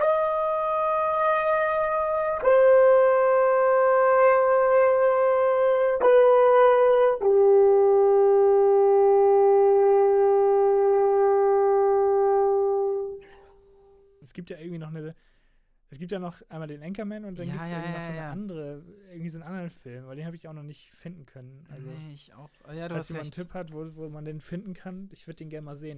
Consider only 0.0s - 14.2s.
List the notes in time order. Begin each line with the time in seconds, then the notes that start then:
0.00 D#5
2.43 C5
6.01 B4
7.21 G4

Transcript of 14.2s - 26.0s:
Es gibt ja irgendwie noch eine. Es gibt ja noch einmal den Anchorman und dann Ja, gibt es ja, irgendwie noch ja, so eine ja. andere, irgendwie so einen anderen Film, aber den habe ich auch noch nicht finden können. Also, nee, ich auch. Oh, ja, du falls jemand einen. Tipp hat, wo, wo man den finden kann, ich würde den gerne mal sehen.